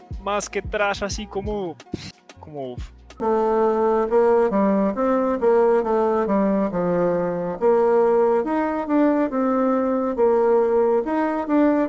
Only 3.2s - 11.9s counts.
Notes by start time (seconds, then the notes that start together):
3.20 A3
4.09 A#3
4.50 G3
4.95 C4
5.40 A#3
5.83 A3
6.26 G3
6.71 F3
7.60 A#3
8.44 D#4
8.87 D4
9.29 C4
10.16 A#3
11.05 D#4
11.47 D4